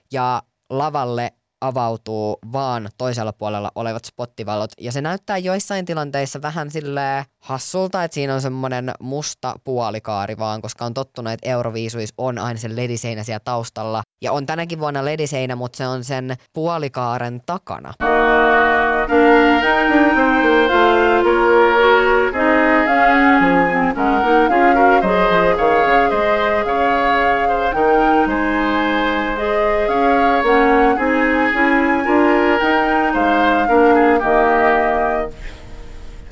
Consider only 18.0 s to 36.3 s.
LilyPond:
<<
  \new Staff \with { instrumentName = "flute" } { \time 4/4 \tempo 4 = 111 dis''2 f''4 g''4~ | g''4 f''4 cis''2 | dis''4 f''8 fis''8 gis''4 fis''4 | f''4 dis''4 f''4 dis''4 |
f''2 g''4 gis''4~ | gis''4 dis''4 f''4 fis''4 | gis''2. g''4 | f''2 dis''2 | }
  \new Staff \with { instrumentName = "oboe" } { \time 4/4 fis'2 ais'2 | c''2 ais'2 | gis'2. ais'4 | gis'8 ais'8 c''4 cis''4 c''4 |
cis''4. c''8 ais'4 c''4~ | c''2 cis''2 | gis'2 ais'2 | c''4 ais'8 gis'8 g'2 | }
  \new Staff \with { instrumentName = "clarinet" } { \time 4/4 ais2 d'4 dis'4~ | dis'4 f'2 fis'4 | dis'4 cis'4. c'8 cis'8 dis'8 | f'8 fis'8 gis'2.~ |
gis'2 dis'2~ | dis'4 gis'2 cis'4 | dis'4 e'4 f'4 dis'4~ | dis'4 d'4 ais2 | }
  \new Staff \with { instrumentName = "bassoon" } { \time 4/4 dis2 ais4 dis'8 d'8 | c'8 ais8 a4 ais2 | c'4 cis'4 f4 gis8 ais8 | cis'4 fis8 f8 dis8 cis8 gis4 |
cis2 dis4 gis4~ | gis2 cis'4 ais4 | c'4 cis'4 d'4 dis'4 | gis4 ais4 dis2 | }
>>